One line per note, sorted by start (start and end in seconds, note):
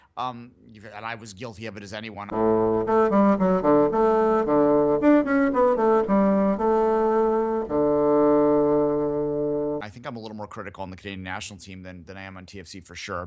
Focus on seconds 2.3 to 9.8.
2.31 2.84 A2
2.86 3.09 A3
3.09 3.36 G3
3.39 3.62 F#3
3.62 3.89 D3
3.91 4.45 A3
4.45 4.99 D3
5.00 5.24 D4
5.24 5.51 C#4
5.53 5.76 B3
5.76 6.02 A3
6.07 6.57 G3
6.57 7.64 A3
7.68 9.81 D3